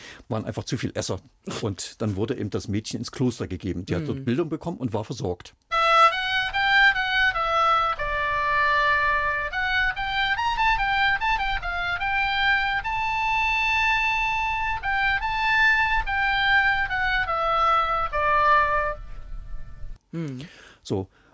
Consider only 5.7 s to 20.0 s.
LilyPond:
\new Staff \with { instrumentName = "oboe" } { \time 4/4 \tempo 4 = 145 e''4 fis''4 g''4 fis''4 | e''4. d''2~ d''8~ | d''4~ d''16 fis''4 g''4 ais''8 a''16~ | a''16 g''4 a''8 g''8 f''4 g''8.~ |
g''4~ g''16 a''2~ a''8.~ | a''2 g''4 a''4~ | a''4 g''2 fis''4 | e''2 d''2 | }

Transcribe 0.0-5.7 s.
Waren einfach zu viel Esser. Und dann wurde eben das Mädchen ins Kloster gegeben. Die hat dort mhm. Bildung bekommen und war versorgt.